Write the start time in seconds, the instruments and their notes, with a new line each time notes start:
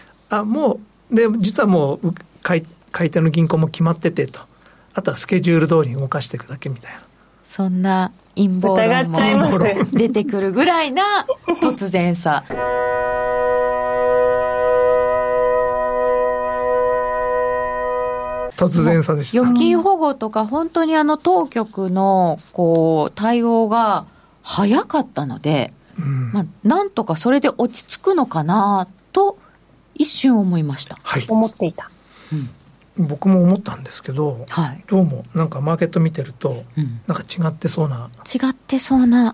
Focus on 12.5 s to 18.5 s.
12.50 double bass B3, horn F#4, saxophone B4, flute D#5